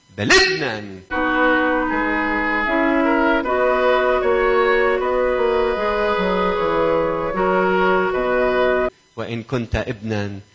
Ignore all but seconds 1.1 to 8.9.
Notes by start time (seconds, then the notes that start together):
1.10 B3 D#4 F#4 B4
1.89 G#3 G#4
2.65 C#4 E4 E5
3.04 A#4
3.42 B3 F#4 B4 D#5
4.21 A#3 C#5
4.99 B3 B4 D#5
5.37 A#3
5.76 G#3 G#4
6.17 F#3
6.55 E3 C#5
7.33 F#3 F#4 A#4
8.12 B2 B4 D#5